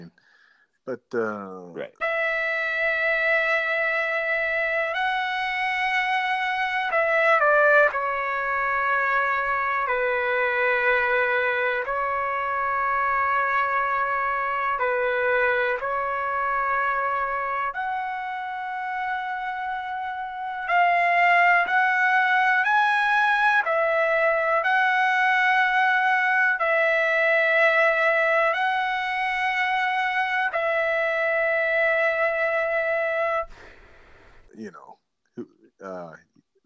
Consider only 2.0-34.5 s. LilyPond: \new Staff \with { instrumentName = "trumpet" } { \time 4/4 \tempo 4 = 61 e''2. fis''4~ | fis''4 e''8 d''8 cis''2 | b'2 cis''2~ | cis''4 b'4 cis''2 |
fis''2. f''4 | fis''4 gis''4 e''4 fis''4~ | fis''4 e''2 fis''4~ | fis''4 e''2. | }